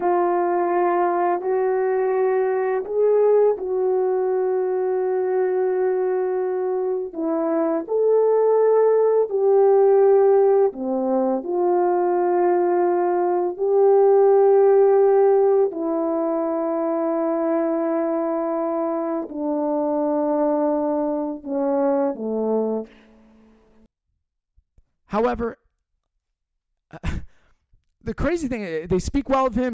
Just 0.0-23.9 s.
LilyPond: \new Staff \with { instrumentName = "horn" } { \time 4/4 \tempo 4 = 84 f'2 fis'2 | gis'4 fis'2.~ | fis'2 e'4 a'4~ | a'4 g'2 c'4 |
f'2. g'4~ | g'2 e'2~ | e'2. d'4~ | d'2 cis'4 a4 | }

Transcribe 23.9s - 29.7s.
However, the crazy thing, uh, they speak well of him.